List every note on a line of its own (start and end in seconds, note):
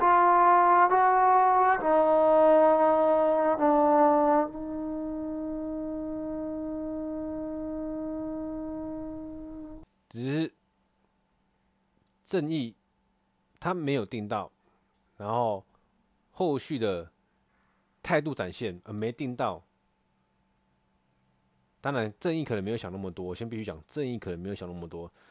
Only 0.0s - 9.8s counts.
0.00 0.90 F4
0.90 1.79 F#4
1.80 3.58 D#4
3.58 4.47 D4
4.47 9.83 D#4